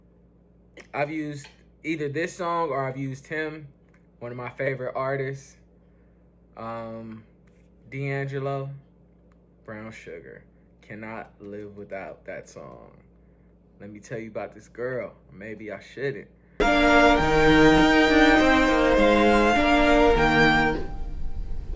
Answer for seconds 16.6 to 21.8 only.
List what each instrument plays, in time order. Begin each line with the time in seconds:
16.60 cello A#3, viola D4, violin A#4 F5
17.16 cello D#3, viola D#4, violin G5
17.80 cello D#4
18.09 cello D4
18.38 cello C4, violin C5
18.68 cello A#3
18.97 cello G#3, violin F5
19.54 cello A#3, viola D4, violin A#4
20.15 cello D#3, viola A#3, violin G5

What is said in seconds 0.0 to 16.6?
I've used either this song or I've used him, one of my favorite artists. Um, D'Angelo, Brown Sugar. Cannot live without that song. Let me tell you about this girl. Maybe I shouldn't.